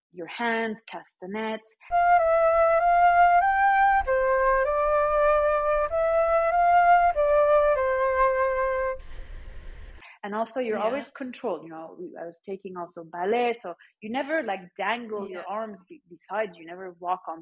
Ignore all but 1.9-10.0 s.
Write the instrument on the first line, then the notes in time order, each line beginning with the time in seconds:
flute
1.90 F5
2.18 E5
2.79 F5
3.40 G5
4.06 C5
4.64 D5
5.90 E5
6.51 F5
7.14 D5
7.75 C5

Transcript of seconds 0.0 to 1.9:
your hands, castanets,